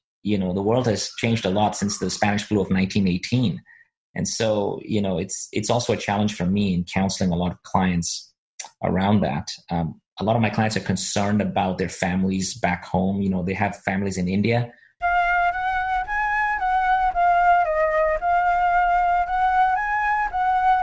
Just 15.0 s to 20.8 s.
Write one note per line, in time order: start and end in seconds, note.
15.01 15.51 F5
15.51 16.05 F#5
16.06 16.59 G#5
16.59 17.12 F#5
17.13 17.64 F5
17.64 18.17 D#5
18.20 19.26 F5
19.26 19.75 F#5
19.75 20.28 G#5
20.31 20.83 F#5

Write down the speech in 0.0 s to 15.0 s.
You know the world has changed a lot since the spanish flu of 1918 and so you know it's it's also a challenge for me in counseling a lot of clients around that. Um, a lot of my clients are concerned about their families back home. You know, they have families in India.